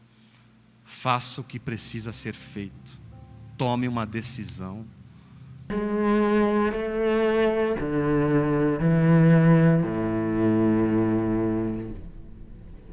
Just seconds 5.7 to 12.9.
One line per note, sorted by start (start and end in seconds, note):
5.70 6.72 G#3
6.72 7.75 A3
7.80 8.79 D3
8.79 9.83 E3
9.83 11.90 A2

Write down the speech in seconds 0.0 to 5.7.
Faça o que precisa ser feito. Tome uma decisão.